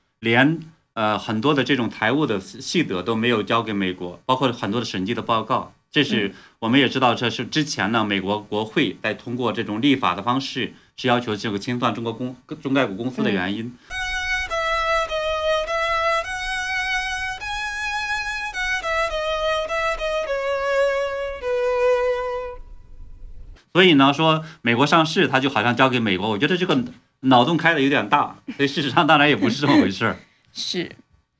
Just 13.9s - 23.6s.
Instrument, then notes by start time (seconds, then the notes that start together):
violin
13.90 F#5
14.50 E5
15.09 D#5
15.66 E5
16.24 F#5
17.40 G#5
18.53 F#5
18.82 E5
19.09 D#5
19.68 E5
19.98 D#5
20.26 C#5
21.41 B4